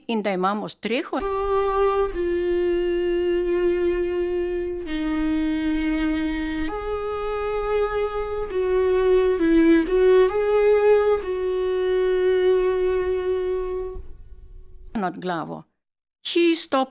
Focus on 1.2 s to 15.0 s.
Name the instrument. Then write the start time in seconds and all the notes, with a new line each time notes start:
viola
1.20 G4
2.14 F4
4.86 D#4
6.68 G#4
8.50 F#4
9.39 E4
9.87 F#4
10.29 G#4
11.22 F#4